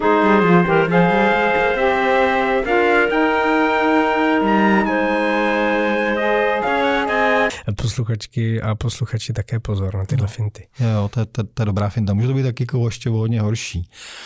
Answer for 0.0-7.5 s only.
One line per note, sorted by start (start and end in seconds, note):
0.00 0.22 G#3
0.00 0.42 D#4
0.00 0.65 G#4
0.00 0.90 C5
0.22 0.42 G3
0.42 0.64 F3
0.42 0.64 F4
0.64 0.87 E3
0.64 0.86 G4
0.64 0.90 A#4
0.87 1.09 F3
0.87 1.75 G#4
0.87 2.64 C5
0.87 1.76 F5
1.09 1.31 G3
1.32 1.54 G#3
1.56 1.74 A#3
1.74 2.62 C4
1.74 2.64 G4
1.74 2.64 E5
2.64 3.09 D4
2.64 3.08 F4
2.64 4.85 A#4
2.64 3.09 F5
3.08 6.17 D#4
3.08 4.41 D#4
3.08 4.42 G5
4.41 4.85 G3
4.41 4.85 A#5
4.85 6.61 G#3
4.85 6.64 C5
4.85 6.16 G#5
6.16 7.50 G#4
6.16 6.60 D#5
6.61 7.08 C#4
6.61 7.06 C#5
6.61 6.83 F5
6.83 7.05 F#5
7.06 7.50 C4
7.06 7.50 D#5
7.06 7.50 G#5